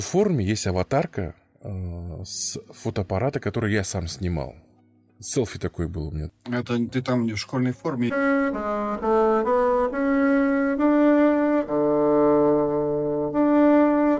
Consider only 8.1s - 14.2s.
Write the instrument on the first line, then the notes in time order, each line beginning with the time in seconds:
bassoon
8.10 C#4
8.52 G#3
9.01 A3
9.44 B3
9.91 C#4
10.77 D4
11.66 D3
13.32 D4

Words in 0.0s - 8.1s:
форуме есть аватарка э, с фотоаппарата, который я сам снимал. Селфи такой был у меня. Это ты там в школьной форме